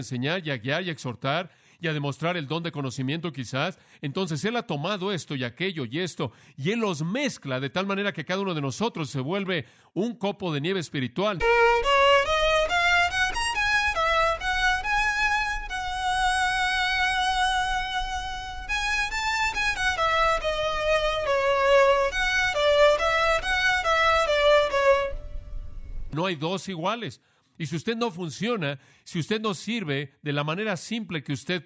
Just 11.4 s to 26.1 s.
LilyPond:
\new Staff \with { instrumentName = "violin" } { \time 4/4 \tempo 4 = 140 ais'4 cis''4 dis''4 f''4 | fis''8 ais''8 gis''4 e''4 fis''4 | gis''2 fis''2~ | fis''1~ |
fis''4 gis''4 a''4 gis''8 fis''8 | e''4 dis''2 cis''4~ | cis''4 fis''4 d''4 e''4 | fis''4 e''4 d''4 cis''4 | }